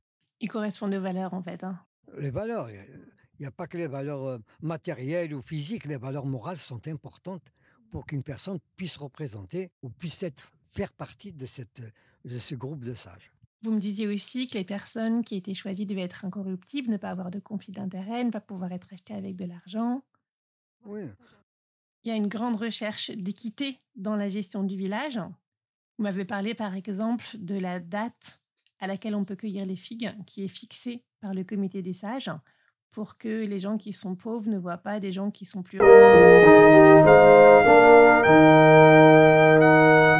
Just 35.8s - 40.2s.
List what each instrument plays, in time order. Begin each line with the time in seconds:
35.80 tuba G3, trombone A#3, horn A#4, trumpet D#5
36.12 tuba F3, horn G#4
36.41 tuba D#3, trombone D#4
36.72 horn G4
37.03 tuba G#3, horn C5, trumpet F5
37.64 tuba A#3, trombone D4, horn A#4
38.23 tuba D#3, trombone D#4, trumpet G5
39.60 trumpet F#5